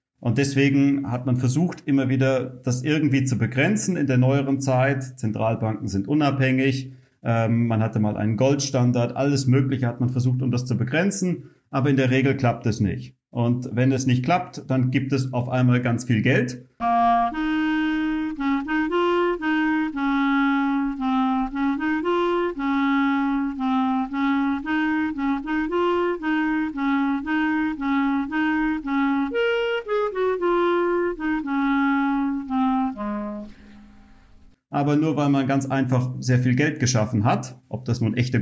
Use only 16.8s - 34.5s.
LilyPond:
\new Staff \with { instrumentName = "clarinet" } { \time 4/4 \tempo 4 = 115 ais4 dis'2 cis'8 dis'8 | f'4 dis'4 cis'2 | c'4 cis'8 dis'8 f'4 cis'4~ | cis'4 c'4 cis'4 dis'4 |
cis'8 dis'8 f'4 dis'4 cis'4 | dis'4 cis'4 dis'4 cis'4 | ais'4 gis'8 fis'8 f'4. dis'8 | cis'2 c'4 gis4 | }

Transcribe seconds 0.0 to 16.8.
Und deswegen hat man versucht, immer wieder das irgendwie zu begrenzen in der neueren Zeit. Zentralbanken sind unabhängig. Ähm, man hatte mal einen Goldstandard. Alles Mögliche hat man versucht, um das zu begrenzen. Aber in der Regel klappt es nicht. Und wenn es nicht klappt, dann gibt es auf einmal ganz viel Geld.